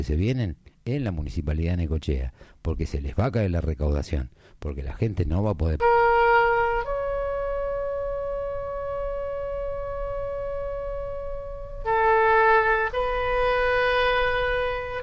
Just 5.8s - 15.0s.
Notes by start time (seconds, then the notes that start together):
5.80 A#4
6.84 C#5
11.84 A4
12.92 B4